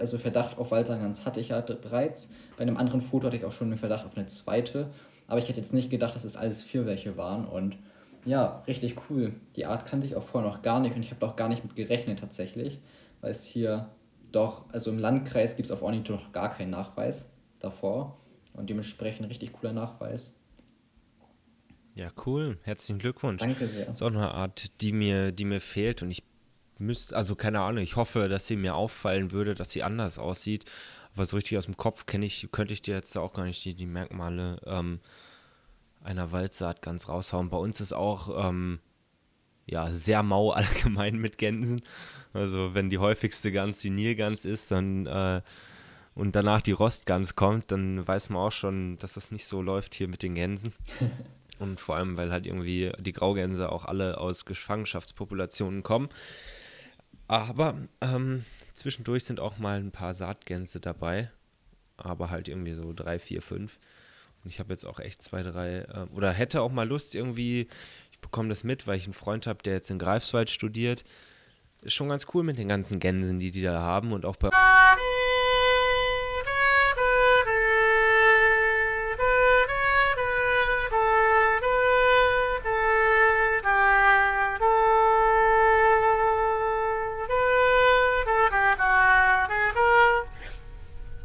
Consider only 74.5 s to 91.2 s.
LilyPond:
\new Staff \with { instrumentName = "oboe" } { \time 4/4 \tempo 4 = 122 fis'4 b'2. | cis''4 b'4 a'2~ | a'4. b'4 cis''4 b'8~ | b'4 a'4. b'4.~ |
b'8 a'2 g'4.~ | g'8 a'2.~ a'8~ | a'2 b'2 | a'8 g'8 fis'4. gis'8 ais'4 | }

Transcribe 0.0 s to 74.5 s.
Also Verdacht auf Waldsaatgans hatte ich ja bereits. Bei einem anderen Foto hatte ich auch schon einen Verdacht auf eine zweite. Aber ich hätte jetzt nicht gedacht, dass es alles vier welche waren. Und ja, richtig cool. Die Art kannte ich auch vorher noch gar nicht und ich habe auch gar nicht mit gerechnet tatsächlich, weil es hier doch, also im Landkreis gibt es auf Ornito noch gar keinen Nachweis davor und dementsprechend richtig cooler Nachweis. Ja, cool. Herzlichen Glückwunsch. Danke sehr. Das ist auch eine Art, die mir, die mir fehlt und ich müsste, also keine Ahnung, ich hoffe, dass sie mir auffallen würde, dass sie anders aussieht. Aber so richtig aus dem Kopf kenne ich, könnte ich dir jetzt auch gar nicht die, die Merkmale ähm, einer Waldsaat ganz raushauen. Bei uns ist auch ähm, ja, sehr mau allgemein mit Gänsen. Also wenn die häufigste Gans die Nilgans ist, dann äh, und danach die Rostgans kommt, dann weiß man auch schon, dass das nicht so läuft hier mit den Gänsen. Und vor allem, weil halt irgendwie die Graugänse auch alle aus Gefangenschaftspopulationen kommen. Aber ähm, zwischendurch sind auch mal ein paar Saatgänse dabei. Aber halt irgendwie so drei, vier, fünf. Und ich habe jetzt auch echt zwei, drei, äh, oder hätte auch mal Lust irgendwie bekomme das mit, weil ich einen Freund habe, der jetzt in Greifswald studiert. Ist schon ganz cool mit den ganzen Gänsen, die die da haben und auch bei